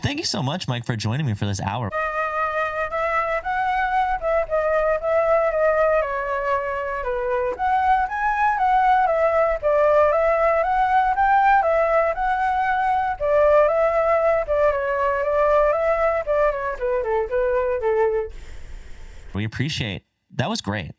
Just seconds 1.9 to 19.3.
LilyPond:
\new Staff \with { instrumentName = "flute" } { \time 4/4 \tempo 4 = 117 dis''2 e''4 fis''4~ | fis''8 e''8 dis''4 e''4 dis''4 | cis''2 b'4 fis''4 | gis''4 fis''4 e''4 d''4 |
e''4 fis''4 g''4 e''4 | fis''2 d''4 e''4~ | e''8 d''8 cis''4 d''4 e''4 | d''8 cis''8 b'8 a'8 b'4 a'4 | }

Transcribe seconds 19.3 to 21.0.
We appreciate. That was great.